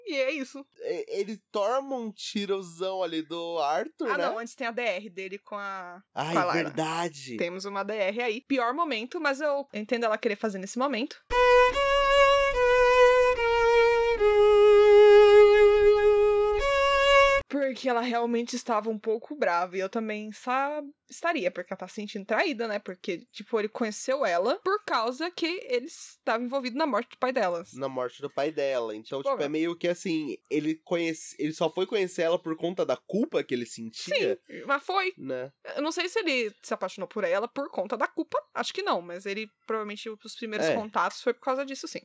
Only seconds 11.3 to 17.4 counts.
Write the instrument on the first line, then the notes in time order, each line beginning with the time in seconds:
violin
11.31 B4
11.73 C#5
12.53 B4
13.35 A#4
14.17 G#4
16.59 C#5